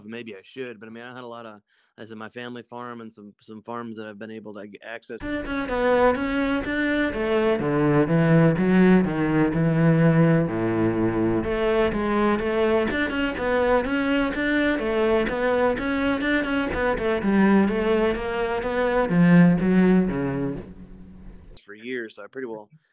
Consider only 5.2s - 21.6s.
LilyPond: \new Staff \with { instrumentName = "cello" } { \time 4/4 \tempo 4 = 125 d'8 cis'8 b4 cis'4 d'4 | a4 d4 e4 fis4 | dis4 e2 a,4~ | a,4 a4 gis4 a4 |
d'8 cis'8 b4 cis'4 d'4 | a4 b4 cis'4 d'8 cis'8 | b8 a8 g4 a4 ais4 | b4 f4 fis4 cis4 | }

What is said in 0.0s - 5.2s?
Maybe I should, but I mean, I had a lot of, I said, my family farm and some some farms that I've been able to access